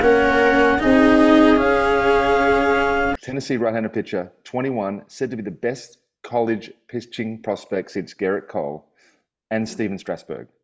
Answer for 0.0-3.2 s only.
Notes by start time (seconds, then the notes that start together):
0.00 A#3 C#4 A#4 F#5
0.78 C4 D#4 G#4 D#5
1.56 C#4 F5